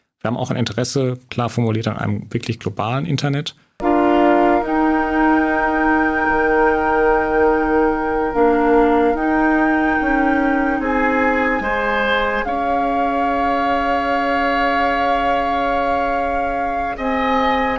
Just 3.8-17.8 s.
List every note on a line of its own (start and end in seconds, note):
3.80 4.61 D4
3.80 4.62 F4
3.80 10.79 A#4
3.80 4.63 F5
4.61 6.26 D#4
4.61 8.31 D#4
4.61 8.34 G5
6.28 8.34 D#3
8.32 9.14 A#3
8.32 9.14 D4
8.32 9.16 F5
9.14 9.96 D#4
9.14 11.62 D#4
9.14 10.80 G5
10.01 10.79 C#4
10.79 11.60 C4
10.79 11.62 G#4
10.79 12.44 G#5
11.60 12.42 G#3
11.60 17.79 G#4
11.60 12.44 C5
12.44 16.96 C#4
12.44 16.97 C#5
12.44 16.96 F5
16.97 17.79 C4
16.97 17.79 D#5
16.97 17.79 G#5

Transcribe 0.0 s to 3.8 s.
wir haben auch ein Interesse, klar formuliert, an einem wirklich globalen Internet.